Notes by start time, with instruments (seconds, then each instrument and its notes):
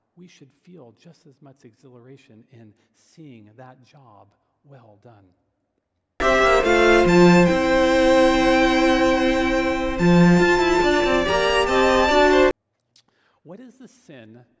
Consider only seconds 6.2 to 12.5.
6.20 cello C4, viola G4, violin C5 E5
6.42 cello A#3
6.62 cello A3, viola F4, violin F5
7.05 cello F3, violin A5
7.45 cello C4, viola E4, violin G5
9.98 cello F3, viola F4, violin A5
10.39 cello F4
10.58 cello E4
10.82 cello D4, violin D5
11.04 cello C4
11.24 cello A#3, viola G4, violin A#5
11.66 cello C4, violin D#5 A5
12.07 cello D4, viola F#4, violin D5
12.31 violin C5